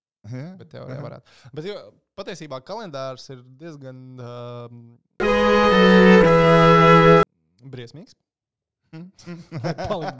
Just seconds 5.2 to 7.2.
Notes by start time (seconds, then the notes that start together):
5.20 G#3 G#4 B4 D#5
5.70 F#3 A4
6.21 E3 G#4 E5